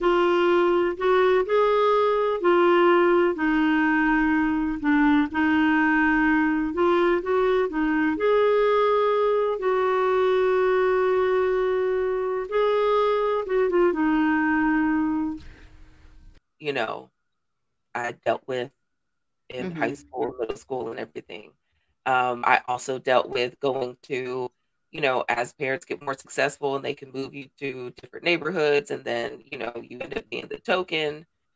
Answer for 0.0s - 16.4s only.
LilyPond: \new Staff \with { instrumentName = "clarinet" } { \time 4/4 \tempo 4 = 125 f'2 fis'4 gis'4~ | gis'4 f'2 dis'4~ | dis'2 d'4 dis'4~ | dis'2 f'4 fis'4 |
dis'4 gis'2. | fis'1~ | fis'2 gis'2 | fis'8 f'8 dis'2. | }